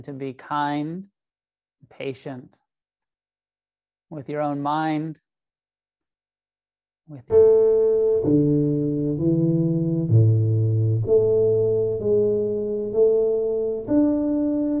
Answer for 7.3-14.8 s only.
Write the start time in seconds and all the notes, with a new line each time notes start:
7.30 A3
8.24 D3
9.17 E3
10.09 A2
11.06 A3
12.00 G#3
12.92 A3
13.87 D4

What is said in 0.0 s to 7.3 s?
to be kind, patient with your own mind, with